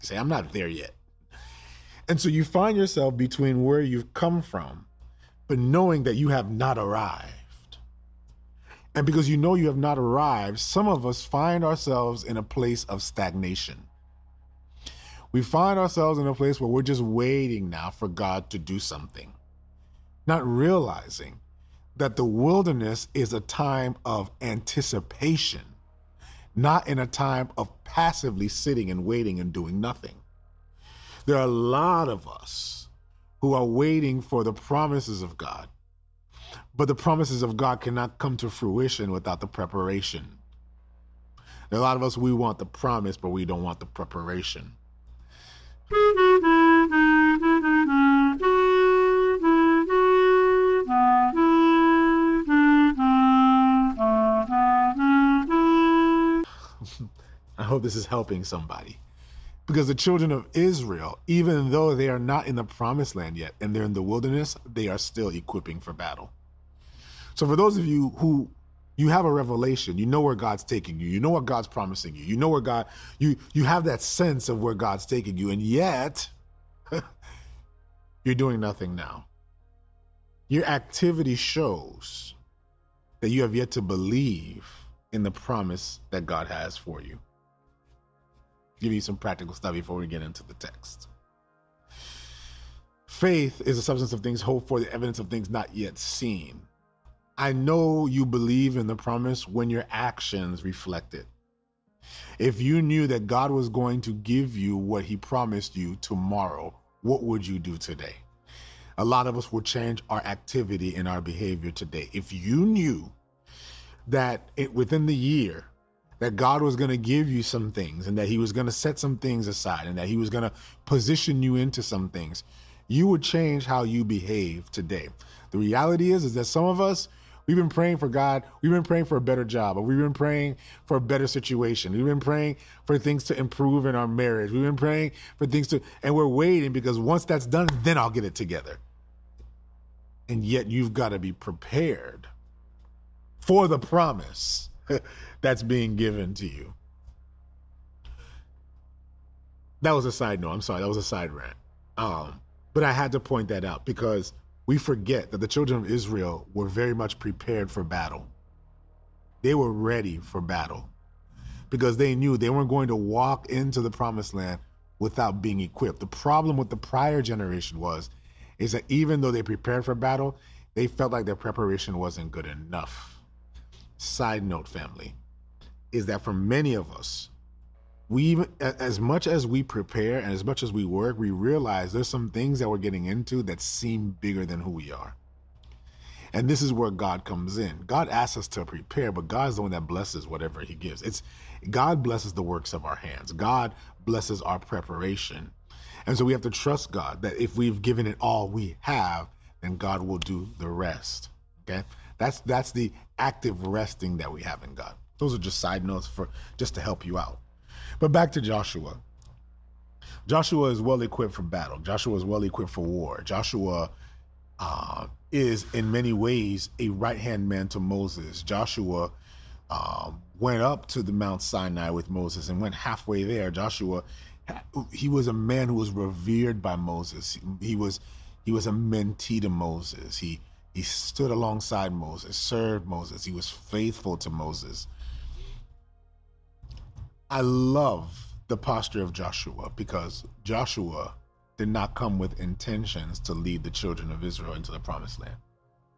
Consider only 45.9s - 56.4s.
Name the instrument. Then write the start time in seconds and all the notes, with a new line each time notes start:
clarinet
45.91 G#4
46.14 F#4
46.40 E4
46.88 D#4
47.39 E4
47.60 D#4
47.85 C#4
48.40 F#4
49.39 E4
49.86 F#4
50.85 B3
51.33 E4
52.45 D4
52.95 C4
53.96 A3
54.47 B3
54.94 C#4
55.47 E4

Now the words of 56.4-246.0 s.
I hope this is helping somebody. Because the children of Israel, even though they are not in the promised land yet and they're in the wilderness, they are still equipping for battle. So, for those of you who you have a revelation, you know where God's taking you, you know what God's promising you, you know where God, you you have that sense of where God's taking you, and yet you're doing nothing now. Your activity shows that you have yet to believe in the promise that God has for you give you some practical stuff before we get into the text. Faith is the substance of things hoped for, the evidence of things not yet seen. I know you believe in the promise when your actions reflect it. If you knew that God was going to give you what he promised you tomorrow, what would you do today? A lot of us will change our activity and our behavior today. If you knew that it, within the year that God was going to give you some things and that he was going to set some things aside and that he was going to position you into some things, you would change how you behave today. The reality is, is that some of us, we've been praying for God. We've been praying for a better job. Or we've been praying for a better situation. We've been praying for things to improve in our marriage. We've been praying for things to, and we're waiting because once that's done, then I'll get it together. And yet you've got to be prepared for the promise that's being given to you. That was a side note. I'm sorry. That was a side rant. Um, but I had to point that out because we forget that the children of Israel were very much prepared for battle. They were ready for battle because they knew they weren't going to walk into the promised land without being equipped. The problem with the prior generation was is that even though they prepared for battle, they felt like their preparation wasn't good enough side note, family, is that for many of us, we as much as we prepare and as much as we work, we realize there's some things that we're getting into that seem bigger than who we are. And this is where God comes in. God asks us to prepare, but God's the one that blesses whatever He gives. It's God blesses the works of our hands. God blesses our preparation. And so we have to trust God that if we've given it all we have, then God will do the rest. Okay? That's that's the active resting that we have in God. Those are just side notes for just to help you out. But back to Joshua. Joshua is well equipped for battle. Joshua is well equipped for war. Joshua uh, is in many ways a right hand man to Moses. Joshua um, went up to the Mount Sinai with Moses and went halfway there. Joshua, he was a man who was revered by Moses. He was he was a mentee to Moses. He he stood alongside Moses, served Moses. He was faithful to Moses. I love the posture of Joshua because Joshua did not come with intentions to lead the children of Israel into the promised land.